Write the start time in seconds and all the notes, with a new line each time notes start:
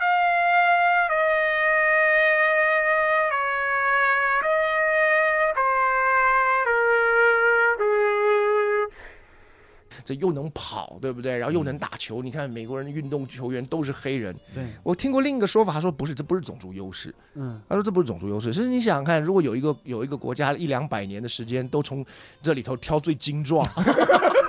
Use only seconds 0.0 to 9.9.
0.00 F5
1.09 D#5
3.30 C#5
4.42 D#5
5.56 C5
6.65 A#4
7.79 G#4